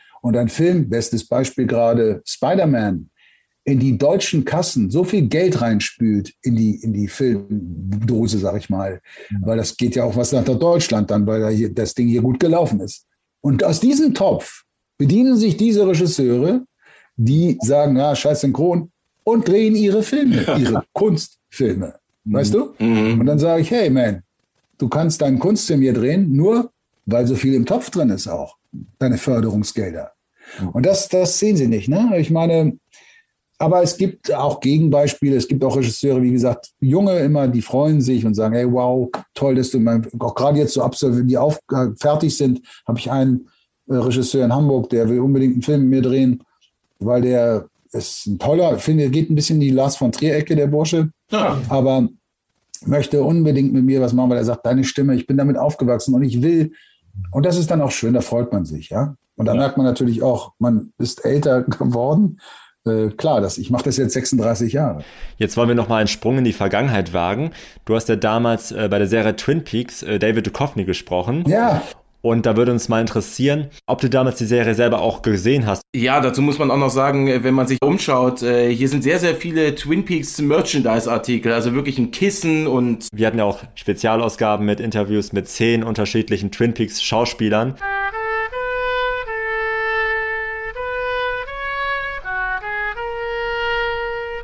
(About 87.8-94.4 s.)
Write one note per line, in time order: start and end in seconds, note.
87.80 88.11 G4
88.11 88.48 A4
88.52 89.26 B4
89.26 90.74 A4
90.75 91.46 B4
91.46 92.20 C#5
92.23 92.60 F#4
92.61 92.95 G#4
92.95 94.43 A#4